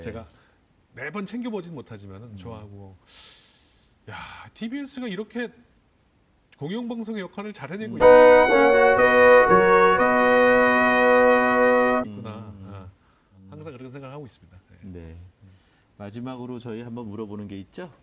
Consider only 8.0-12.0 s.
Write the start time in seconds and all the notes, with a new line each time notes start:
8.00 B3 D#4 B4 F#5
8.48 A#3 C#4 C#5
8.72 F#4
8.96 B3 B4 D#5
9.46 F#3 A#4 C#5
9.95 B3 B4 D#5